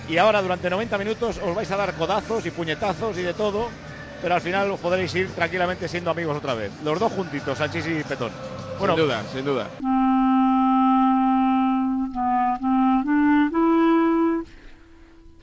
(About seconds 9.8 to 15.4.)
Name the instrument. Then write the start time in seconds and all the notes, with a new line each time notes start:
clarinet
9.80 C4
12.11 B3
12.59 C4
13.03 D4
13.50 E4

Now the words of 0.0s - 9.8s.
Y ahora durante 90 minutos os vais a dar codazos y puñetazos y de todo, pero al final os podréis ir tranquilamente siendo amigos otra vez. Los dos juntitos, Sánchez y Petón. Bueno, sin duda, sin duda.